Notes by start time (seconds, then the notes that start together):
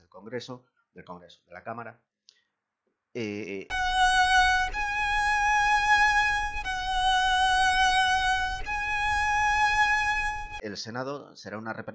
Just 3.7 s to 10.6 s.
3.70 F#5
4.73 G#5
6.64 F#5
8.65 G#5